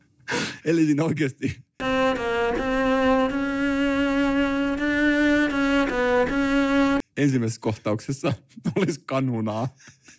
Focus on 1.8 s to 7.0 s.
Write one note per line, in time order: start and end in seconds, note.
1.80 2.16 C4
2.16 2.53 A#3
2.58 3.30 C4
3.30 4.78 C#4
4.78 5.50 D4
5.50 5.87 C#4
5.89 6.26 B3
6.29 7.00 C#4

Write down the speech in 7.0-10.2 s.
ensimmäisessä kohtauksessa olisi kanunaa,